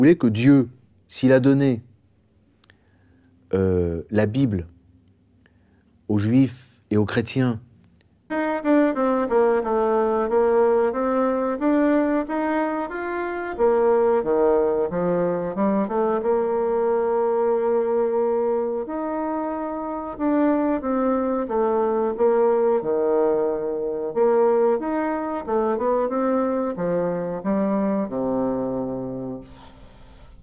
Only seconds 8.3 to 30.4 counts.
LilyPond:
\new Staff \with { instrumentName = "bassoon" } { \time 4/4 \tempo 4 = 91 dis'8 d'8 c'8 ais8 a4 ais4 | c'4 d'4 dis'4 f'4 | ais4 dis4 f4 g8 a8 | ais1 |
dis'2 d'4 c'4 | a4 ais4 dis2 | ais4 dis'4 a8 b8 c'4 | f4 g4 c2 | }